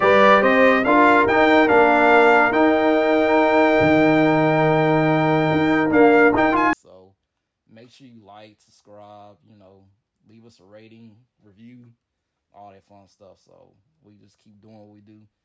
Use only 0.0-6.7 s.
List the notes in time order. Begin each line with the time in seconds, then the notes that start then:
0.00 G3 G4 B4 D5
0.42 C4 C5 D#5
0.84 D4 F4 A#4 F5
1.27 D#4 G5
1.67 A#3 D4 F5
2.51 D#4 G5
3.80 D#3
5.52 D#4
5.90 A#3 D4 F5
6.33 D#4 G5
6.52 F4 G#5